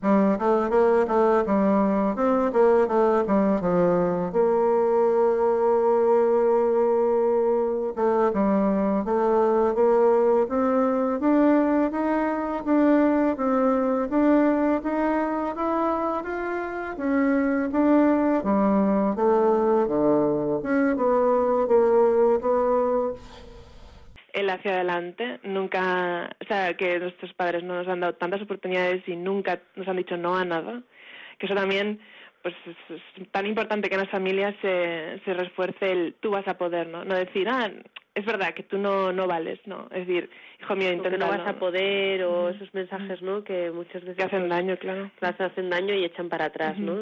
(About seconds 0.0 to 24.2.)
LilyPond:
\new Staff \with { instrumentName = "bassoon" } { \time 4/4 \tempo 4 = 83 g8 a8 ais8 a8 g4 c'8 ais8 | a8 g8 f4 ais2~ | ais2. a8 g8~ | g8 a4 ais4 c'4 d'8~ |
d'8 dis'4 d'4 c'4 d'8~ | d'8 dis'4 e'4 f'4 cis'8~ | cis'8 d'4 g4 a4 d8~ | d8 cis'8 b4 ais4 b4 | }